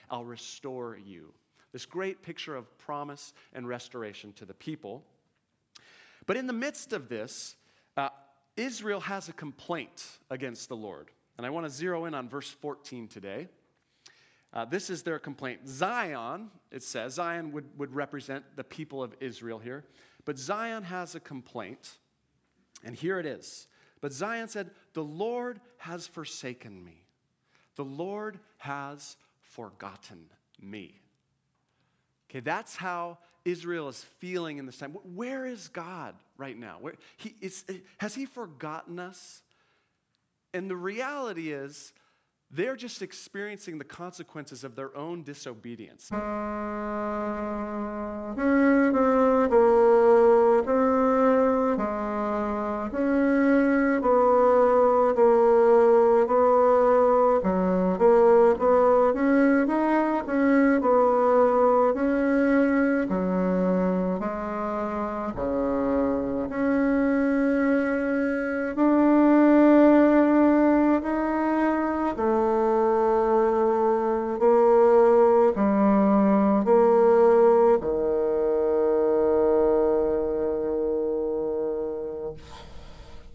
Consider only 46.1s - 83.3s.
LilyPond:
\new Staff \with { instrumentName = "bassoon" } { \time 4/4 \tempo 4 = 53 gis2 cis'8 c'8 ais4 | c'4 gis4 cis'4 b4 | ais4 b4 fis8 ais8 b8 cis'8 | dis'8 cis'8 b4 cis'4 fis4 |
gis4 cis4 cis'2 | d'2 dis'4 a4~ | a4 ais4 g4 ais4 | dis1 | }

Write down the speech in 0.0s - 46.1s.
I'll restore you. This great picture of promise and restoration to the people. But in the midst of this, uh, Israel has a complaint against the Lord. And I want to zero in on verse 14 today. Uh, this is their complaint. Zion, it says, Zion would, would represent the people of Israel here. But Zion has a complaint. And here it is. But Zion said, The Lord has forsaken me. The Lord has forgotten me. Okay, that's how Israel is feeling in this time. Where is God right now? Where, he, is, eh, has He forgotten us? And the reality is, they're just experiencing the consequences of their own disobedience.